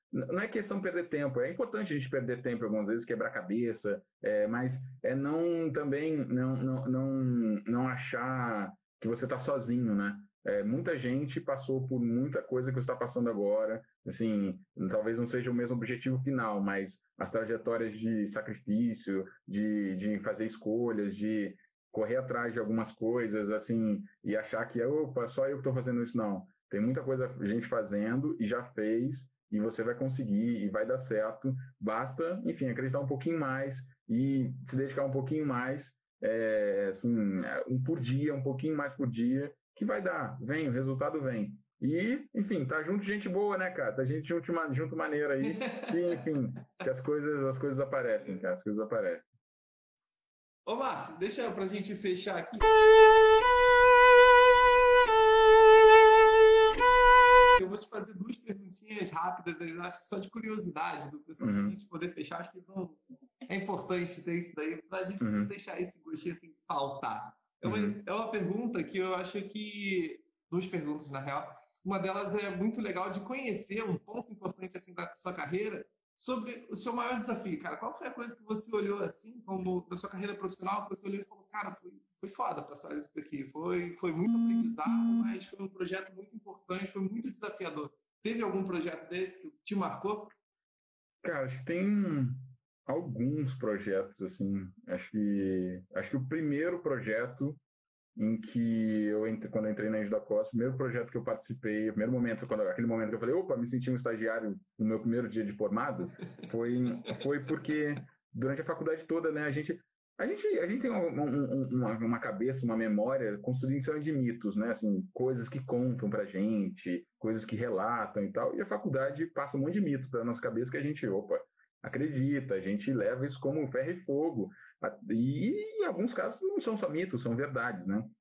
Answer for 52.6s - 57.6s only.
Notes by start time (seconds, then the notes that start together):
52.62 A4
53.41 B4
55.07 A4
56.79 B4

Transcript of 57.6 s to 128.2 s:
Eu vou te fazer duas perguntinhas rápidas, acho que só de curiosidade do pessoal, uhum. para a gente poder fechar. Acho que não é importante ter isso daí, para a gente uhum. não deixar esse gostinho assim faltar. É uma, uhum. é uma pergunta que eu acho que. Duas perguntas, na real. Uma delas é muito legal de conhecer um ponto importante assim da sua carreira sobre o seu maior desafio, cara. Qual foi a coisa que você olhou assim, como na sua carreira profissional, que você olhou e falou, cara, foi, foi foda passar isso daqui, foi, foi muito aprendizado, mas foi um projeto muito importante, foi muito desafiador. Teve algum projeto desse que te marcou? Cara, acho que tem alguns projetos, assim. Acho que, acho que o primeiro projeto em que eu quando eu entrei na Engie da Costa, o primeiro projeto que eu participei, o primeiro momento, quando aquele momento que eu falei, opa, me senti um estagiário no meu primeiro dia de formado, foi foi porque durante a faculdade toda, né, a gente a gente, a gente tem uma, uma, uma cabeça, uma memória construída em cima de mitos, né? Assim, coisas que contam pra gente, coisas que relatam e tal. E a faculdade passa um monte de mito pra nossa cabeça que a gente, opa, acredita, a gente leva isso como ferro e fogo. E em alguns casos não são só mitos, são verdades, né?